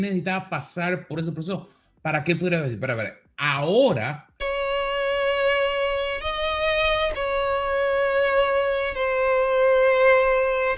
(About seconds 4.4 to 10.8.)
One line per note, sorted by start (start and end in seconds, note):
4.40 6.21 C#5
6.21 7.11 D#5
7.15 8.95 C#5
8.95 10.76 C5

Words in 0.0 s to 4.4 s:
necesitaba pasar por ese proceso para que pudiera decir, para ver, ahora